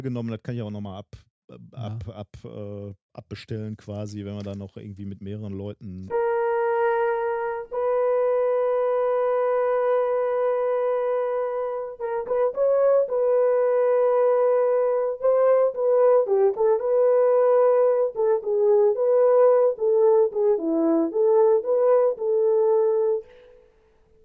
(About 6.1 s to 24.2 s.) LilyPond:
\new Staff \with { instrumentName = "horn" } { \time 4/4 \tempo 4 = 112 ais'2. b'4~ | b'1~ | b'2. ais'8 b'8 | cis''4 b'2.~ |
b'4 c''4 b'4 g'8 a'8 | b'2~ b'8 a'8 gis'4 | b'4. a'4 gis'8 e'4 | a'4 b'4 a'2 | }